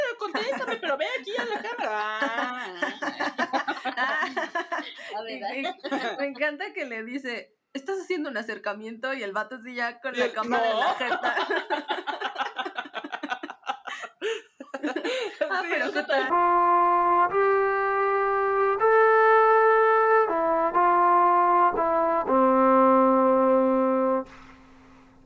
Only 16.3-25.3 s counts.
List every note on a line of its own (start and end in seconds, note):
16.30 17.29 F4
17.30 18.78 G4
18.80 20.28 A4
20.28 20.74 E4
20.74 21.73 F4
21.76 22.26 E4
22.27 24.26 C4